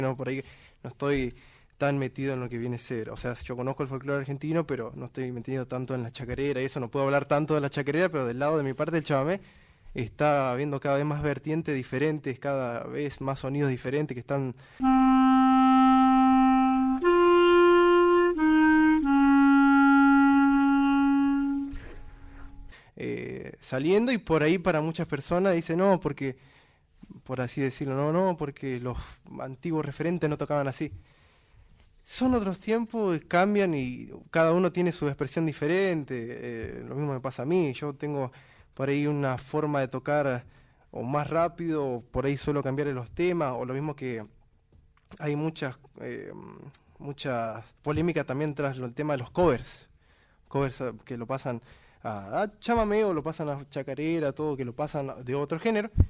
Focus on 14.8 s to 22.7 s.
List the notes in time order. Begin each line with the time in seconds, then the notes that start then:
14.80 C4
17.01 F4
18.34 D#4
19.00 C#4